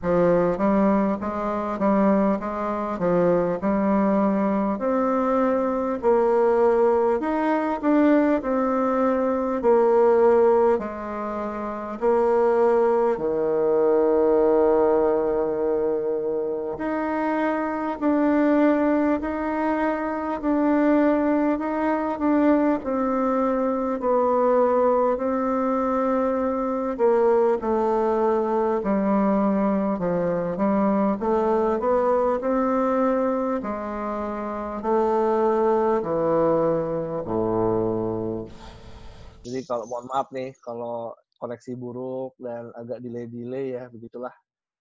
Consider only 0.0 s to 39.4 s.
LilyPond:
\new Staff \with { instrumentName = "bassoon" } { \time 4/4 \tempo 4 = 50 f8 g8 gis8 g8 gis8 f8 g4 | c'4 ais4 dis'8 d'8 c'4 | ais4 gis4 ais4 dis4~ | dis2 dis'4 d'4 |
dis'4 d'4 dis'8 d'8 c'4 | b4 c'4. ais8 a4 | g4 f8 g8 a8 b8 c'4 | gis4 a4 e4 a,4 | }